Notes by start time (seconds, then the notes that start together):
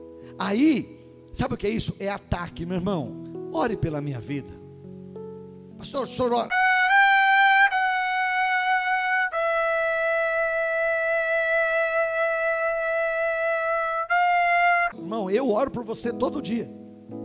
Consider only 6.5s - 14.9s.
6.50 F#5
6.89 G5
7.70 F#5
9.32 E5
14.09 F5